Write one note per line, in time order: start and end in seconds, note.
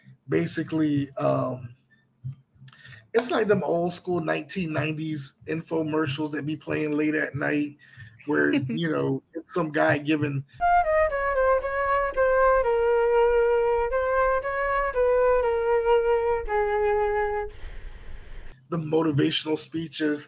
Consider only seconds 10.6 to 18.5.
10.60 10.83 F5
10.83 11.09 D#5
11.09 11.35 C#5
11.35 11.60 C5
11.61 12.13 C#5
12.15 12.63 C5
12.63 13.90 A#4
13.90 14.41 C5
14.42 14.93 C#5
14.94 15.42 B4
15.42 16.44 A#4
16.47 17.50 G#4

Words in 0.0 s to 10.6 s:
basically, um, it's like them old school 1990s infomercials that be playing late at night, where you know it's some guy giving